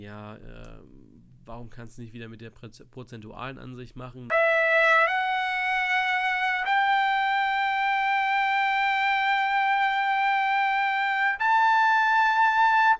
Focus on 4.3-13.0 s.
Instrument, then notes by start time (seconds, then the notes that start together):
trumpet
4.30 E5
5.07 F#5
6.65 G5
11.39 A5